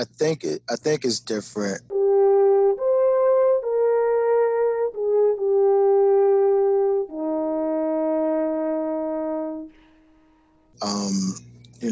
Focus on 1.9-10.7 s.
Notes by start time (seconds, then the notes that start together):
1.90 G4
2.77 C5
3.62 A#4
4.94 G#4
5.37 G4
7.08 D#4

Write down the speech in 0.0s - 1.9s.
think it, I think it's different.